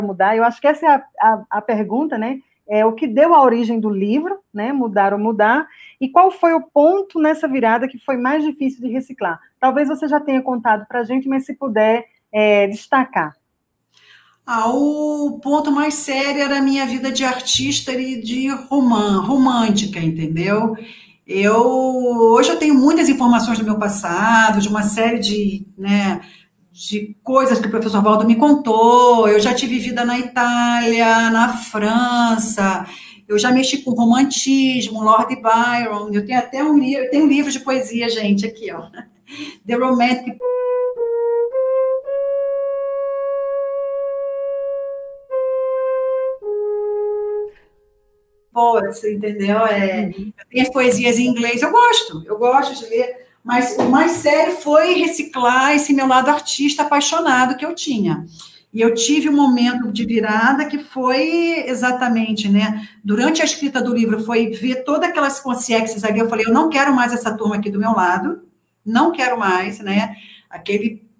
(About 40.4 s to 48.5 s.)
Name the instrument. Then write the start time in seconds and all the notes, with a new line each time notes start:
horn
40.40 B4
40.97 A#4
41.51 C5
42.04 C#5
45.29 C5
46.41 G#4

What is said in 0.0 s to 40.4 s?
mudar? Eu acho que essa é a, a, a pergunta, né? é, o que deu a origem do livro, né, Mudar ou Mudar, e qual foi o ponto nessa virada que foi mais difícil de reciclar. Talvez você já tenha contado para a gente, mas se puder é, destacar. Ah, o ponto mais sério era a minha vida de artista e de romã, romântica, entendeu? Eu hoje eu tenho muitas informações do meu passado, de uma série de, né, de coisas que o professor Valdo me contou. Eu já tive vida na Itália, na França, eu já mexi com romantismo, Lord Byron. Eu tenho até um livro, tenho um livro de poesia, gente, aqui, ó. The Romantic